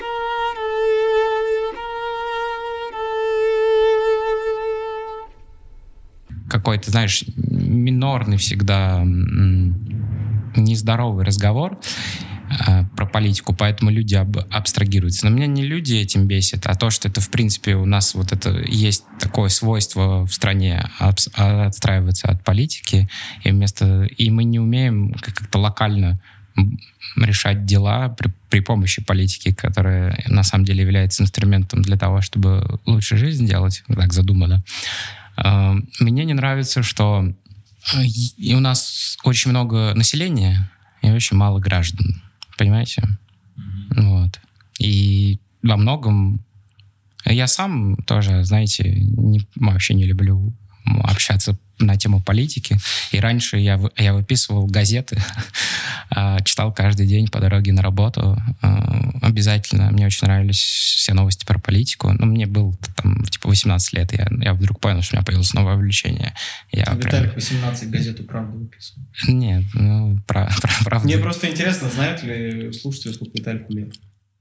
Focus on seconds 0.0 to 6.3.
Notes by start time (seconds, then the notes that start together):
0.00 A#4
0.55 A4
1.75 A#4
2.91 A4